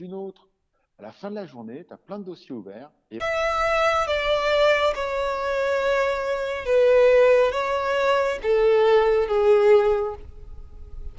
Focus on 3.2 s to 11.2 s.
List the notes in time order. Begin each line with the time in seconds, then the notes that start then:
3.20 E5
4.07 D5
4.94 C#5
6.65 B4
7.51 C#5
8.42 A4
9.28 G#4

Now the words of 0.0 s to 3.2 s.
une autre. À la fin de la journée, tu as plein de dossiers ouverts et